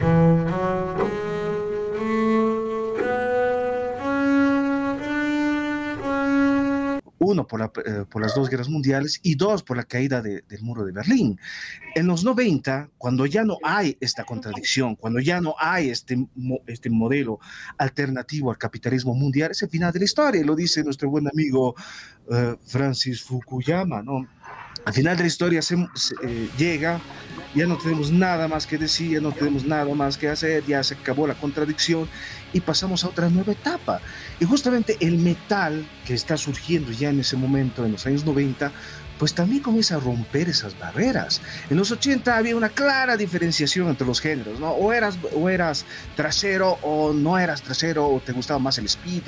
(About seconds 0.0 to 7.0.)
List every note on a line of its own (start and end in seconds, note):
0.00 0.50 E3
0.50 1.00 F#3
1.01 1.98 G#3
1.98 2.98 A3
3.01 3.99 B3
3.99 4.99 C#4
4.99 5.99 D4
5.99 6.99 C#4